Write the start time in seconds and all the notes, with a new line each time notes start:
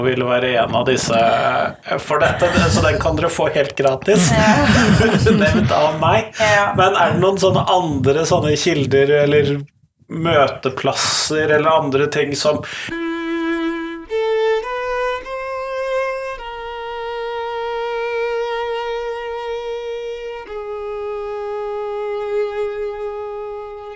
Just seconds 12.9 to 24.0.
12.90 E4
14.09 A4
14.62 B4
15.24 C5
16.38 A#4
20.47 G#4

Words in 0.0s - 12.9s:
vil være en av disse eh, for dette, så den kan dere få helt gratis. Nevnt av meg. Men er det noen sånne andre sånne kilder eller møteplasser eller andre ting som